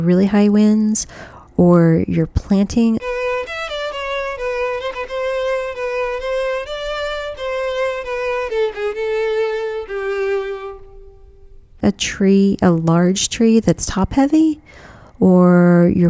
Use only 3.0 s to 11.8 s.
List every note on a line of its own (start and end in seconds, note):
3.00 3.46 B4
3.46 3.69 E5
3.69 3.91 D5
3.91 4.37 C#5
4.37 4.80 B4
4.80 4.92 C5
4.94 5.05 B4
5.08 5.74 C5
5.74 6.20 B4
6.20 6.65 C5
6.66 7.34 D5
7.37 8.04 C5
8.04 8.49 B4
8.49 8.72 A4
8.75 8.94 G#4
8.94 9.86 A4
9.87 10.79 G4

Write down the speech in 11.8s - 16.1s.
a tree, a large tree that's top heavy, or you're